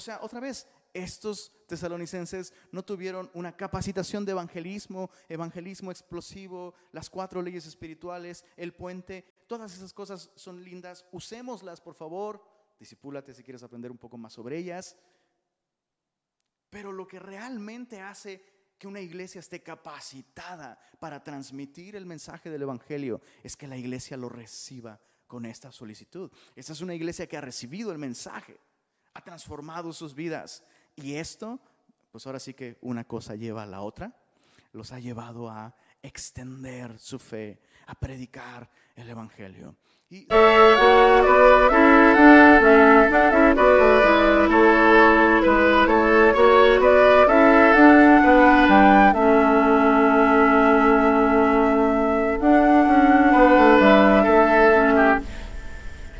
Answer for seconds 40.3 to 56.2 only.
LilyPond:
<<
  \new Staff \with { instrumentName = "flute" } { \time 4/4 \tempo 4 = 129 e''4 fis''4 d''4 e''4 | fis''4 e''4 fis''8 e''8 d''4~ | d''4 cis''2 b'4 | cis''2 d''4 e''4 |
fis''2 g''4 e''4~ | e''1~ | e''2 fis''2~ | fis''4 e''2. | }
  \new Staff \with { instrumentName = "oboe" } { \time 4/4 cis''2 b'4 a'4~ | a'2. b'4~ | b'4 a'2 b'4 | a'4 cis''4 b'4 a'4~ |
a'4 b'2 a'4~ | a'1~ | a'1 | b'2 a'4. g'8 | }
  \new Staff \with { instrumentName = "clarinet" } { \time 4/4 a'4 fis'2 e'4 | d'4 cis'4 d'8 e'8 fis'4 | e'1~ | e'4 fis'2 e'4 |
d'2. cis'4~ | cis'1~ | cis'2 d'2~ | d'2. cis'4 | }
  \new Staff \with { instrumentName = "bassoon" } { \time 4/4 a4 ais4 b4 cis'4 | d'4 a4 d'8 cis'8 b8 a8 | gis4 a2 gis4 | a4 ais4 b4 cis'4 |
d'4 b4 g4 a4~ | a1~ | a2 d'4 cis'4 | b8 a8 g4 a2 | }
>>